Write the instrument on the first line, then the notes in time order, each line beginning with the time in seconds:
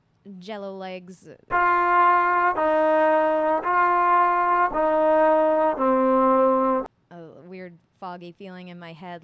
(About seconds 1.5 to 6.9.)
trombone
1.51 F4
2.55 D#4
3.63 F4
4.73 D#4
5.77 C4